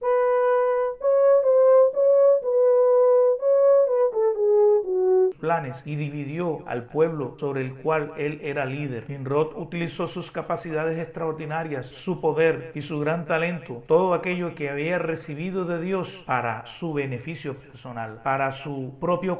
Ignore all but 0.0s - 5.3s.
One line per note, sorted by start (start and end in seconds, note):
0.01 0.98 B4
1.00 1.43 C#5
1.43 1.91 C5
1.93 2.41 C#5
2.42 3.39 B4
3.39 3.87 C#5
3.87 4.12 B4
4.13 4.34 A4
4.34 4.83 G#4
4.83 5.32 F#4